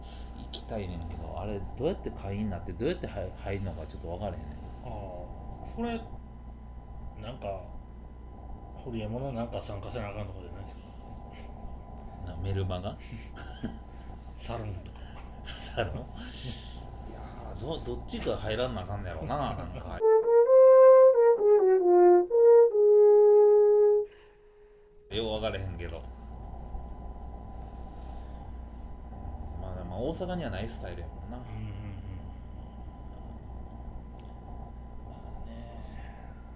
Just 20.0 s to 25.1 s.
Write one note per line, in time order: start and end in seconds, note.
20.00 20.23 A4
20.23 20.45 A#4
20.45 21.14 C5
21.14 21.37 A#4
21.38 21.58 G#4
21.58 21.79 F#4
21.79 22.25 F4
22.30 22.70 A#4
22.70 24.07 G#4